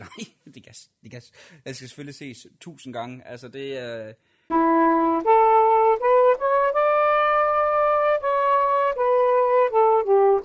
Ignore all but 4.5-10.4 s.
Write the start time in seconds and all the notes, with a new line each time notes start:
4.50 E4
5.24 A4
5.99 B4
6.38 C#5
6.72 D5
8.20 C#5
8.95 B4
9.70 A4
10.03 G4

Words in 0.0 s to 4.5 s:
Nej, det kan, det kan. Jeg skal selvfølgelig ses tusind gange. Altså, det er,